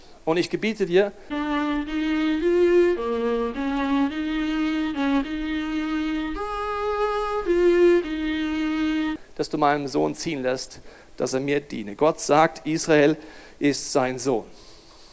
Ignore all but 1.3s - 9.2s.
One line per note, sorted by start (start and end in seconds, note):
1.30 1.86 D4
1.87 2.41 D#4
2.41 2.97 F4
2.97 3.53 A#3
3.54 4.10 C#4
4.10 4.94 D#4
4.94 5.22 C#4
5.24 6.35 D#4
6.35 7.46 G#4
7.46 8.02 F4
8.03 9.16 D#4